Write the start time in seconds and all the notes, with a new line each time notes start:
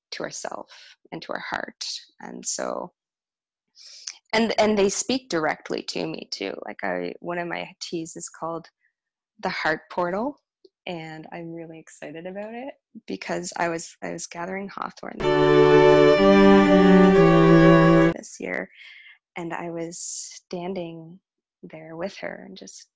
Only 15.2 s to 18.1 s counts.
15.20 D3 F#4 A4 D5
16.17 G3 D4 G4
16.66 F#3
17.13 E3 E4 C#5